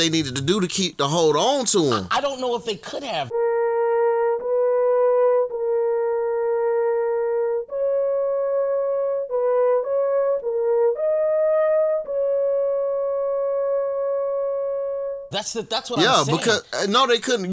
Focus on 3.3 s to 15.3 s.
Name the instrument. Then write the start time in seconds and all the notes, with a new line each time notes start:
horn
3.30 A#4
4.40 B4
5.50 A#4
7.68 C#5
9.29 B4
9.83 C#5
10.42 A#4
10.95 D#5
12.05 C#5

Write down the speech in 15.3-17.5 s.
That's the, that's what Yeah, I'm saying. because uh, no, they couldn't.